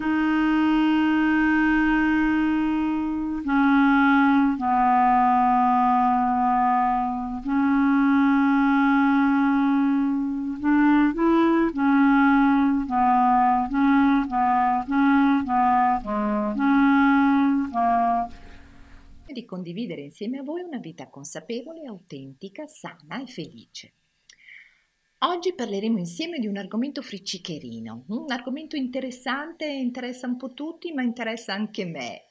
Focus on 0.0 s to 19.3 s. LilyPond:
\new Staff \with { instrumentName = "clarinet" } { \time 4/4 \tempo 4 = 105 dis'1~ | dis'2 cis'2 | b1~ | b4 cis'2.~ |
cis'2~ cis'8 d'4 e'8~ | e'8 cis'2 b4. | cis'4 b4 cis'4 b4 | gis4 cis'2 ais4 | }